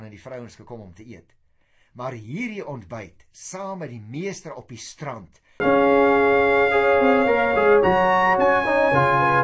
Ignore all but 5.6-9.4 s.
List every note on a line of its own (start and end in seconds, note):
5.60 6.71 C#4
5.60 7.00 C#4
5.60 6.72 G#4
5.60 7.80 F5
6.71 7.26 G#4
6.71 9.19 C#5
7.00 7.26 C4
7.26 7.53 A#3
7.26 7.54 A#4
7.54 7.82 G#3
7.54 7.83 G#4
7.82 8.37 F#3
7.82 8.64 F#4
7.82 8.37 A#5
8.37 8.92 C#4
8.37 9.44 G#5
8.64 8.92 D#4
8.92 9.44 C#3
8.92 9.44 F4
9.20 9.44 B4